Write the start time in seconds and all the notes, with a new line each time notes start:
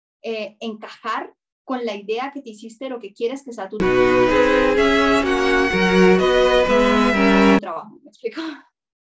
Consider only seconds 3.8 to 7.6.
3.80 B2 D#4 F#4 B4
4.29 C4 G#4
4.75 C#4 E5
5.23 A#3 F#4 F#5
5.69 F#3 F#4 A#4
6.18 B3 B4 D#5
6.66 G#3 B3 E5
7.12 G3 C#4 A#4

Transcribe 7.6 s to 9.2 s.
trabajo. ¿Me explico?